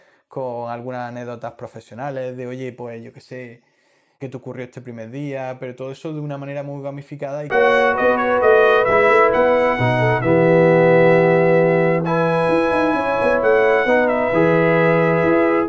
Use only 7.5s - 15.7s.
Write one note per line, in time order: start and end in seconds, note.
7.50 7.96 A#3
7.50 8.86 F#4
7.50 7.93 C#5
7.50 7.96 F#5
7.93 9.97 B4
7.93 8.17 D#5
7.99 8.41 B3
8.17 8.39 C#5
8.41 8.87 A3
8.41 8.84 D#5
8.84 9.09 G#3
8.84 9.79 E4
8.84 9.30 E5
9.09 9.32 A3
9.33 9.78 B3
9.33 10.21 F#5
9.78 10.22 B2
9.78 10.22 D#4
9.98 10.21 A4
10.21 12.48 E3
10.21 12.04 B3
10.21 12.05 G4
10.21 12.03 E5
12.04 13.87 E4
12.04 12.96 B4
12.04 13.41 G#5
12.48 12.71 E4
12.71 12.93 D#4
12.93 13.16 C#4
12.93 13.86 C#5
13.22 13.42 B3
13.42 13.85 A3
13.42 14.08 F#5
13.85 14.31 B3
13.85 14.32 D#4
13.85 15.67 B4
14.08 15.67 E5
14.32 15.23 E3
14.32 15.69 G#4
15.23 15.68 E4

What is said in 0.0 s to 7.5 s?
con algunas anécdotas profesionales de, oye, pues yo qué sé, qué te ocurrió este primer día, pero todo eso de una manera muy gamificada y